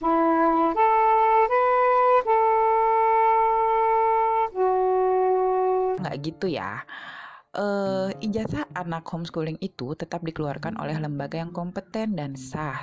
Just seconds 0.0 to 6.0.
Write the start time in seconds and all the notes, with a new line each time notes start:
0.01 E4
0.74 A4
1.48 B4
2.24 A4
4.51 F#4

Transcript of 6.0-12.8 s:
nggak gitu ya uh, ijazah anak homeschooling itu tetap dikeluarkan oleh lembaga yang kompeten dan sah